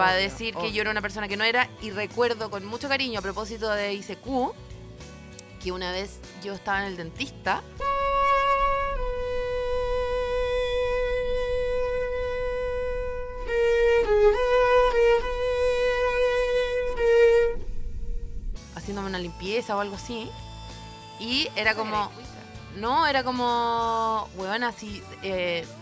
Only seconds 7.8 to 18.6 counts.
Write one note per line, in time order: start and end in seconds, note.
7.80 8.96 C#5
8.96 13.47 B4
13.47 14.05 A#4
14.05 14.33 G#4
14.33 14.91 B4
14.91 15.21 A#4
15.21 16.95 B4
16.96 17.54 A#4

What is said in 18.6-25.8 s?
haciéndome una limpieza o algo así y era como no, era como, weón, así, eh,